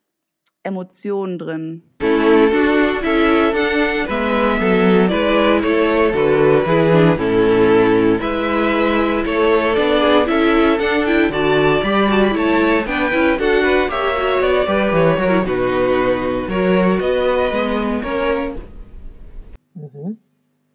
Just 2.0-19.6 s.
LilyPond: <<
  \new Staff \with { instrumentName = "violin" } { \time 4/4 \tempo 4 = 116 a'2 e''4 fis''4 | e''2 d''4 cis''4 | b'2 a'2 | e''2 cis''4 d''4 |
e''4 fis''8 g''8 a''4 b''8 a''16 b''16 | a''4 g''4 fis''4 e''4 | d''4 cis''4 b'2 | cis''4 dis''2 cis''4 | }
  \new Staff \with { instrumentName = "violin" } { \time 4/4 e'4 fis'4 a'2 | b'4 a'4 b'4 a'4~ | a'4 gis'4 e'2 | b'2 a'4. gis'8 |
a'2 d''2 | cis''4 b'4 a'8 b'8 cis''4~ | cis''8 b'4 ais'8 fis'2 | ais'4 b'2 ais'4 | }
  \new Staff \with { instrumentName = "viola" } { \time 4/4 cis'4 d'4 e'4 d'4 | b2 e'2 | fis'4 e'8 d'8 cis'2 | e'2. d'4 |
e'4 d'8 e'8 fis'4 g'8 fis'8 | e'4 d'8 e'8 fis'4 g'8 fis'8~ | fis'8 g'4 fis'16 e'16 dis'2 | fis'2 b4 cis'4 | }
  \new Staff \with { instrumentName = "cello" } { \time 4/4 a4 d'4 cis'4 d'4 | gis4 fis4 gis4 a4 | d4 e4 a,2 | gis2 a4 b4 |
cis'4 d'4 d4 g4 | a4 b8 cis'8 d'4 ais4 | b8 g8 e8 fis8 b,2 | fis4 b4 gis4 ais4 | }
>>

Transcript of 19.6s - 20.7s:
Mhm.